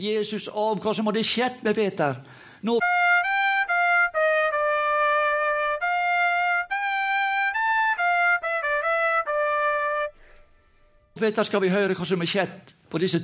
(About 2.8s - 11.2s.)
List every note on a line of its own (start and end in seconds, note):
2.80 3.23 F5
3.23 3.66 G5
3.68 4.11 F5
4.13 4.51 D#5
4.51 5.80 D5
5.80 6.67 F5
6.69 7.53 G5
7.53 7.97 A5
7.97 8.40 F5
8.42 8.62 E5
8.62 8.82 D5
8.82 9.25 E5
9.26 10.12 D5